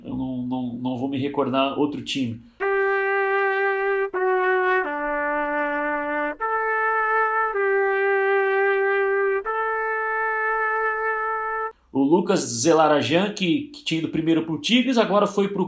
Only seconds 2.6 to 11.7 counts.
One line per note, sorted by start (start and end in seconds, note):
2.60 4.11 G4
4.14 4.84 F#4
4.84 6.36 D4
6.40 7.54 A4
7.54 9.44 G4
9.45 11.71 A4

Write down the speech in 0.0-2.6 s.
Eu não, não, não vou me recordar outro time.